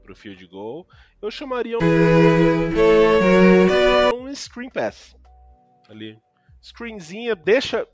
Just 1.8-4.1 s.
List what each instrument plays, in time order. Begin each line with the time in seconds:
1.80 cello E3, viola E4, violin G#4 B4
2.74 cello A3, violin A4 C#5
3.20 cello F#3, viola F#4, violin A#4
3.68 cello B3, violin B4 D5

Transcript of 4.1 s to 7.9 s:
um screen pass. Ali. Screenzinha, deixa,